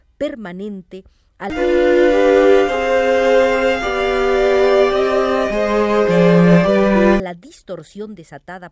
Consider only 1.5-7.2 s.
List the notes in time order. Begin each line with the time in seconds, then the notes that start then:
1.50 D4 B4 F5
1.56 F4
2.12 G4
2.66 C4 G#4 C5
3.81 B3 G4 D5
4.92 C4 D#5
5.49 G#3 G#4 C5
6.08 F3 D5
6.62 G3 G4 B4
6.94 F4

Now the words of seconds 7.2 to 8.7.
la distorsión desatada